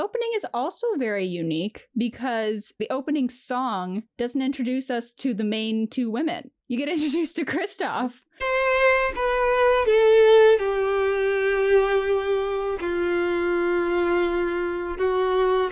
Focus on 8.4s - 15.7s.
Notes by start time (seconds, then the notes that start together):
8.40 C5
9.15 B4
9.85 A4
10.58 G4
12.80 F4
14.97 F#4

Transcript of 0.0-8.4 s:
opening is also very unique because the opening song doesn't introduce us to the main two women. You get introduced to Kristoff